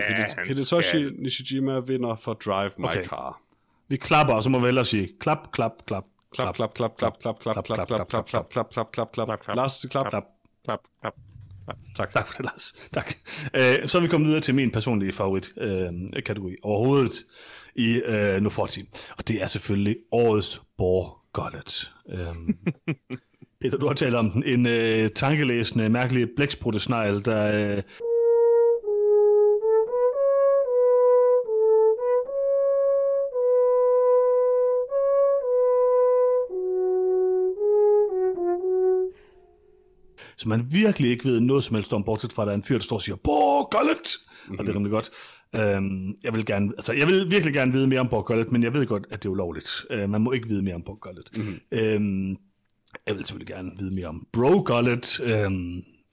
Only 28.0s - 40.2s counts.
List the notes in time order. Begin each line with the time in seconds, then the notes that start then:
28.00 A#4
28.83 G#4
29.60 A4
29.87 B4
30.12 C#5
30.65 B4
31.44 A4
31.98 B4
32.26 C#5
33.31 B4
34.88 C#5
35.41 B4
36.49 F#4
37.56 G#4
38.08 F#4
38.35 F4
38.59 F#4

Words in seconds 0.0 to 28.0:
Ja, Hide- han Hidetoshi skal. Nishijima vinder for Drive My Okay. Car. Vi klapper, og så må vi ellers sige klap, klap, klap. Klap, klap, klap, klap, klap, klap, klap, klap, klap, klap, klap, klap, klap, klap. klap. Lars, klap. klap. Klap, klap. Tak. Tak for det, Lars. Tak. Øh, så er vi kommet videre til min personlige favorit øh, kategori overhovedet i øh, Noforti. Og det er selvfølgelig årets Borgollet. Øh, Peter, du har talt om den. En øh, tankelæsende, mærkelig blækspruttesnegl, der, øh,